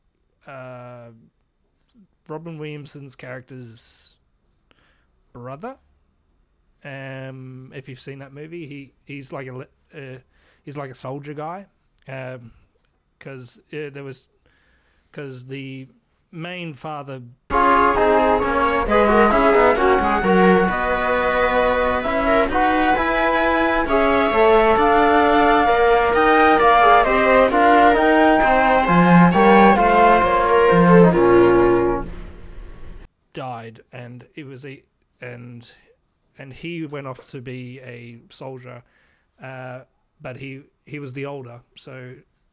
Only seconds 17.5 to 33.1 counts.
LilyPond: <<
  \new Staff \with { instrumentName = "flute" } { \time 4/4 \tempo 4 = 132 cis''4 gis'4 cis''4 dis''4 | e''4 fis''2 dis''4~ | dis''2 e''4 fis''4 | gis''2 e''2 |
f''2. g''4 | f''4 dis''4 f''4 g''4~ | g''4 gis''4 g''4 f''4 | cis''4 c''4 ais'2 | }
  \new Staff \with { instrumentName = "viola" } { \time 4/4 gis'2~ gis'8 cis''8 b'8 ais'8 | gis'4 fis'8 gis'8 ais'4 b'4~ | b'2~ b'8 ais'8 b'4~ | b'2 cis''2 |
d''2. dis''4 | d''4 c''4 ais'2 | c''2 cis''4 c''4~ | c''8 ais'4 a'8 f'2 | }
  \new Staff \with { instrumentName = "trombone" } { \time 4/4 f'4 dis'4 cis'4 gis'8 fis'8 | e'8 dis'8 cis'4 fis'2~ | fis'2 e'4 fis'4 | e'2 gis'4 a'4~ |
a'2 ais'2~ | ais'8 gis'8 g'4 f'4 dis'4~ | dis'4 f'4 ais4 f'4~ | f'4.~ f'16 dis'16 cis'2 | }
  \new Staff \with { instrumentName = "cello" } { \time 4/4 cis'4 c'4 ais4 gis4 | cis'8 b8 ais8 gis8 fis4 b4~ | b2 cis'4 dis'4 | e'2 cis'4 a4 |
d'2 ais4 dis'4 | ais4 c'4 d'4 dis'4 | c'4 f4 g4 a4 | ais4 f4 ais,2 | }
>>